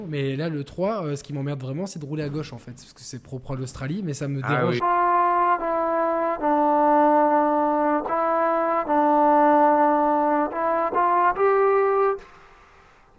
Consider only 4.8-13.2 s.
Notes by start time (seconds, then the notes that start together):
4.80 F4
5.59 E4
6.40 D4
8.08 E4
8.86 D4
10.51 E4
10.94 F4
11.35 G4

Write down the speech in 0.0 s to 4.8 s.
Mais là, le 3, euh, ce qui m'emmerde vraiment, c'est de rouler à gauche en fait, parce que c'est propre à l'Australie, mais ça me ah dérange.